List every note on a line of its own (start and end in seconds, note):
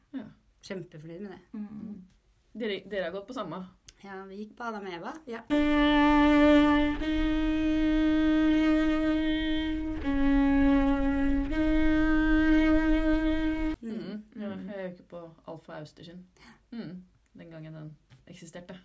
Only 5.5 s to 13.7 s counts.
5.50 6.99 D4
7.00 10.00 D#4
10.02 11.50 C#4
11.50 13.74 D#4